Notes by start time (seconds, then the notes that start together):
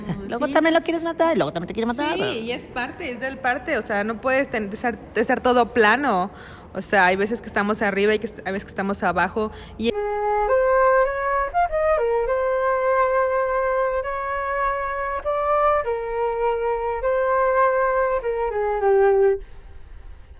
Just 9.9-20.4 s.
9.90 G#4
10.48 C5
11.05 C#5
11.53 F5
11.69 D#5
11.97 A#4
12.27 C5
14.03 C#5
15.24 D5
15.84 A#4
17.02 C5
18.22 A#4
18.50 G#4
18.80 G4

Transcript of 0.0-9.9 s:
luego sí. también lo quieres matar y luego también te quiere matar. Sí, y es parte, es del parte, o sea, no puedes estar todo plano. O sea, hay veces que estamos arriba y que hay veces que estamos abajo y